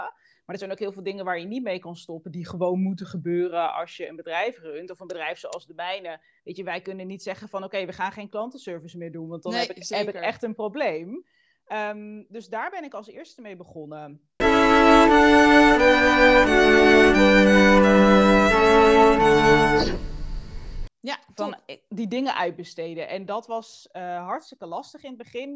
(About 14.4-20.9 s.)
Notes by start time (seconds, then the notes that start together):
14.40 C#4 E4 A4 E5
15.08 D4 F#5
15.75 B3 B4 G5
16.45 A3 F#4 F#5
17.14 G3 B4 G5
17.45 F#5
17.83 E5
18.50 A3 C#4 A4
19.18 D3 A3 F#5